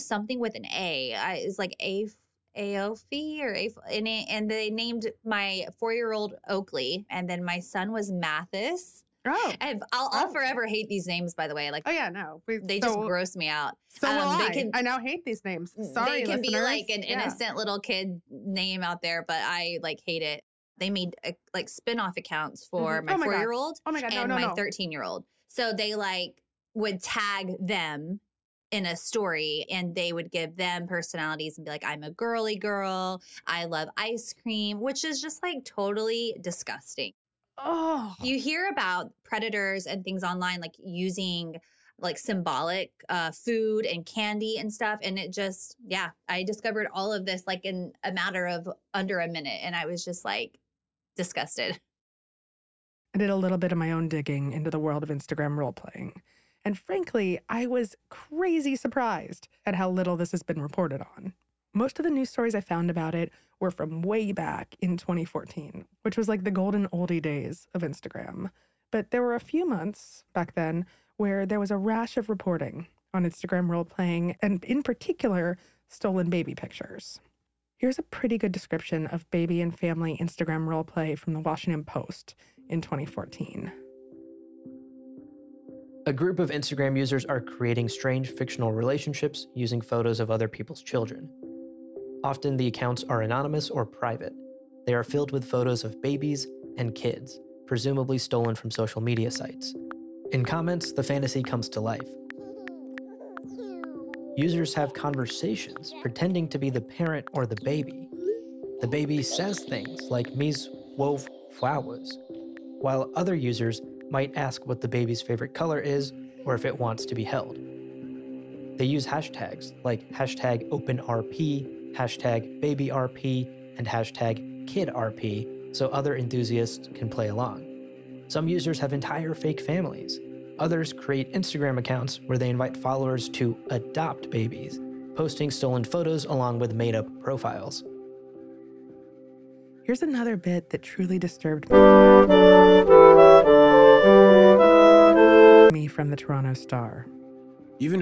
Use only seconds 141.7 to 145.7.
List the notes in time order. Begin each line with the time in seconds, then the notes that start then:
141.70 G3 B3 D4 G4
142.26 F#3 D4 A4 D5
142.84 E3 G4 A4 B4
143.14 C#5 E5
143.43 D3 A4 D5
143.71 C5
143.99 G3 G4 B4
144.29 F#4
144.57 G#3 E4 E5
145.14 A3 A4 C5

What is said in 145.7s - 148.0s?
me from the Toronto Star. Even